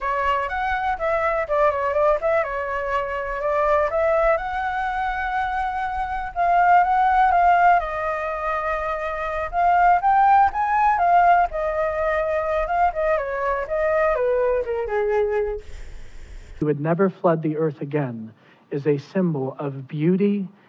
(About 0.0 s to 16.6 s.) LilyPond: \new Staff \with { instrumentName = "flute" } { \time 4/4 \tempo 4 = 123 cis''4 fis''4 e''4 d''8 cis''8 | d''8 e''8 cis''2 d''4 | e''4 fis''2.~ | fis''4 f''4 fis''4 f''4 |
dis''2.~ dis''8 f''8~ | f''8 g''4 gis''4 f''4 dis''8~ | dis''2 f''8 dis''8 cis''4 | dis''4 b'4 ais'8 gis'4. | }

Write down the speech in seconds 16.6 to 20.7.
would never flood the earth again is a symbol of beauty